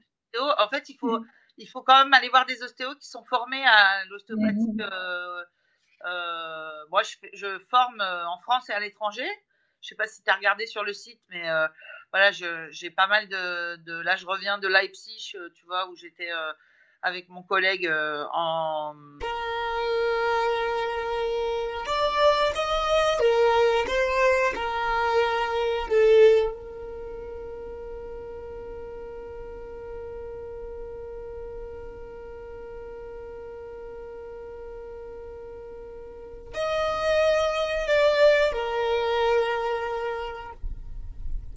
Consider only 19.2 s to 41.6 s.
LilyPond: \new Staff \with { instrumentName = "violin" } { \time 4/4 \tempo 4 = 90 ais'1 | d''4 dis''4 ais'4 c''4 | ais'2 a'4 ais'4~ | ais'1~ |
ais'1~ | ais'1~ | ais'2 dis''2 | d''4 ais'2. | }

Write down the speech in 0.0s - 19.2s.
en fait, il faut, il faut quand même aller voir des ostéos qui sont formés à l'ostéopathie. Euh, moi, je, je, forme en France et à l'étranger. Je ne sais pas si tu as regardé sur le site, mais voilà, j'ai pas mal de, Là, je reviens de Leipzig, tu vois, où j'étais avec mon collègue euh, en,